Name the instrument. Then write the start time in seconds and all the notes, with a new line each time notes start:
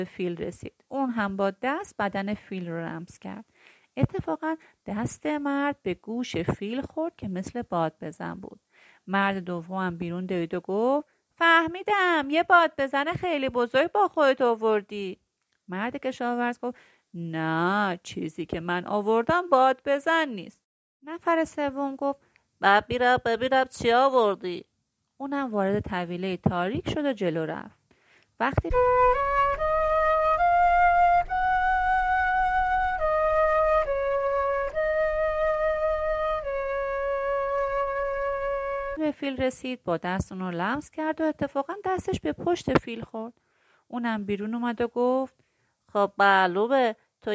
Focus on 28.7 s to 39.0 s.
flute
28.72 B4
29.13 C#5
29.57 D#5
30.37 F5
31.28 F#5
32.99 D#5
33.85 C#5
34.72 D#5
36.43 C#5